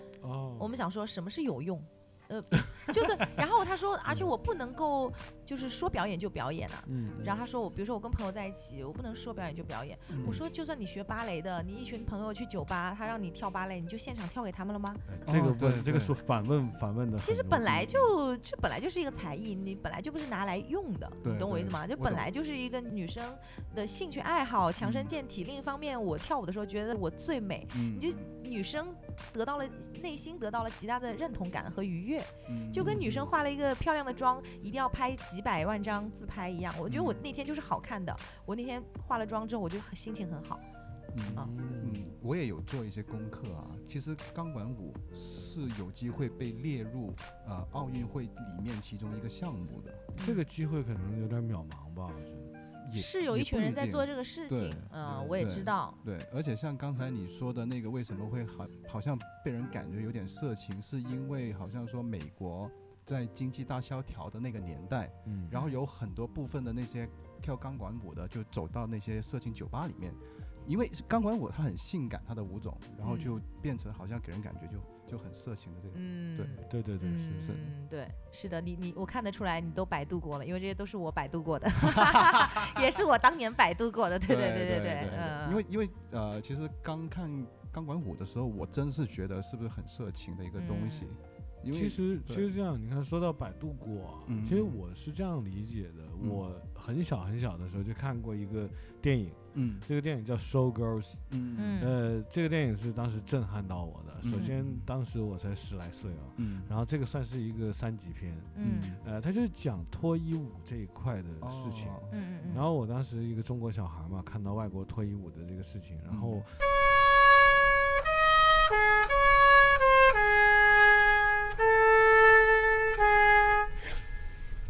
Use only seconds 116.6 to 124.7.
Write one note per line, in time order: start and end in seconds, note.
116.60 118.01 C#5
118.04 118.70 D#5
118.70 119.05 G#4
119.09 119.79 C#5
119.79 120.13 C5
120.13 121.54 G#4
121.58 122.98 A4
122.98 123.68 G#4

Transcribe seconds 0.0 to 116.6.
哦。我们想说什么是有用？呃，就是，然后他说， 而且我不能够就是说表演就表演啊。嗯，然后他说我，比如说我跟朋友在一起，我不能说表演就表演。嗯我说，就算你学芭蕾的，你一群朋友去酒吧，他让你跳芭蕾，你就现场跳给他们了吗？哎这个哦对问这个对说反问反问的，其实本来就这本来就是一个才艺，你本来就不是拿来用的，你懂我意思吗？就本来就是一个女生的兴趣爱好，强身健体。另一方面，我跳舞的时候觉得我最美，嗯你就女生得到了内心得到了极大的认同感和愉悦，嗯就跟女生化了一个漂亮的妆，一定要拍几百万张自拍一样。我觉得我嗯那天就是好看的，我那天化了妆之后，我就心情很好。嗯啊嗯嗯，我也有做一些功课啊。其实钢管舞是有机会被列入呃奥运会里面其中一个项目的。这个机会可能有点渺茫吧，我觉得。也是有一群人在做这个事情对，嗯，对我也知道。对，而且像刚才你说的那个，为什么会好好像被人感觉有点色情，是因为好像说美国在经济大萧条的那个年代，嗯，然后有很多部分的那些跳钢管舞的就走到那些色情酒吧里面因为钢管舞它很性感，它的舞种，然后就嗯变成好像给人感觉就就很色情的这种。嗯，对。对对对，是不是。嗯，对，是的，你你我看得出来，你都百度过了，因为这些都是我百度过的，也是我当年百度过的，对对对对对，嗯，因为因为呃，其实刚看钢管舞的时候，我真是觉得是不是很色情的一个东西，因为其实其实这样，你看说到百度果，嗯。其实我是这样理解的。嗯。我很小很小的时候就看过一个电影，嗯。这个电影叫《Show Girls》。嗯。嗯。呃，这个电影是当时震撼到我的。首嗯先，当时我才十来岁啊，嗯。然后这个算是一个三级片，嗯。呃，它就是讲脱衣舞这一块的事情。哦。嗯嗯，然后我当时一个中国小孩嘛，看到外国脱衣舞的这个事情，然后